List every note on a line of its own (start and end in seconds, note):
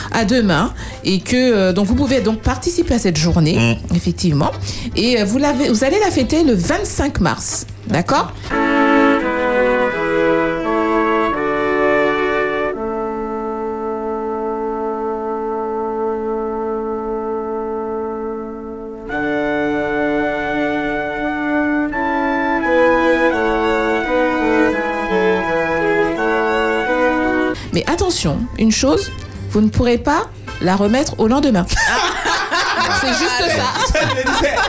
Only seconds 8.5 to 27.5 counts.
8.50 9.17 A3
8.50 9.20 C#4
8.50 9.55 E4
8.50 9.20 A4
9.20 9.92 G#3
9.20 9.91 B3
9.20 10.61 B4
9.55 9.90 F#4
9.90 10.62 E3
9.90 11.32 E4
9.90 10.60 G#4
10.60 11.30 A3
10.60 22.60 A4
10.60 11.35 C#5
11.30 12.71 D3
11.30 12.72 F#4
11.30 12.72 D5
12.72 19.10 A3
12.72 19.08 C#4
12.72 19.08 E5
19.08 21.20 D3
19.08 21.93 D4
19.08 21.90 F#5
21.20 21.90 D4
21.90 22.61 C#4
21.90 24.04 E4
21.90 22.61 A5
22.61 23.32 B3
22.61 23.32 B4
22.61 23.30 G#5
23.30 24.02 A3
23.30 24.03 C#5
23.30 24.71 F#5
24.03 24.39 B3
24.03 24.72 D#4
24.03 25.07 B4
24.39 24.71 A3
24.71 25.07 G#3
24.71 26.84 E4
24.71 26.13 G#5
25.07 25.44 F#3
25.07 25.43 A4
25.44 26.15 E3
25.44 25.79 B4
25.80 26.15 G#4
26.15 26.85 A3
26.15 26.86 C#5
26.15 27.54 F#5
26.85 27.54 B3
26.85 27.54 D#4
26.85 27.21 B4
27.23 27.54 F#4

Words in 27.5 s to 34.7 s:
Mais attention, une chose, vous ne pourrez pas la remettre au lendemain. C'est juste ça.